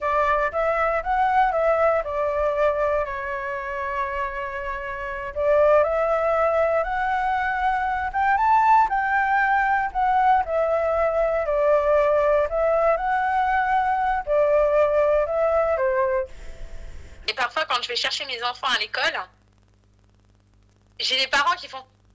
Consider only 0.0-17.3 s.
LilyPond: \new Staff \with { instrumentName = "flute" } { \time 4/4 \tempo 4 = 118 d''4 e''4 fis''4 e''4 | d''2 cis''2~ | cis''2~ cis''8 d''4 e''8~ | e''4. fis''2~ fis''8 |
g''8 a''4 g''2 fis''8~ | fis''8 e''2 d''4.~ | d''8 e''4 fis''2~ fis''8 | d''2 e''4 c''4 | }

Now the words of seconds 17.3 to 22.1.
Et parfois, quand je vais chercher mes enfants à l'école, j'ai des parents qui font